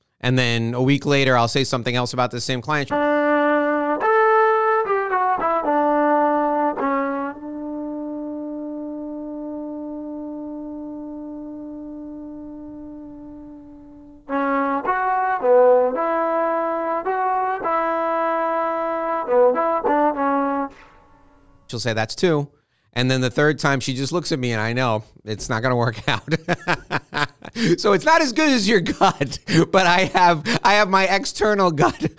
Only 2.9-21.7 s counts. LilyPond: \new Staff \with { instrumentName = "trombone" } { \time 4/4 \tempo 4 = 108 d'2 a'4. g'8 | fis'8 e'8 d'2 cis'4 | d'1~ | d'1~ |
d'1~ | d'8 cis'4 fis'4 b4 e'8~ | e'4. fis'4 e'4.~ | e'4. b8 e'8 d'8 cis'4 | }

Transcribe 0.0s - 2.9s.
And then a week later, I'll say something else about the same client.